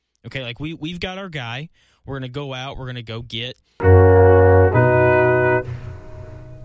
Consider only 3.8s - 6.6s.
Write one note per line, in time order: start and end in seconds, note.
3.80 4.72 F#2
3.80 4.71 A#3
3.80 4.71 C#4
3.80 4.73 F#4
4.72 5.64 B2
4.72 5.63 D#4
4.72 5.64 F#4
4.72 5.64 B4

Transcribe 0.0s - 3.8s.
Okay, like we we've got our guy. We're going to go out, we're going to go get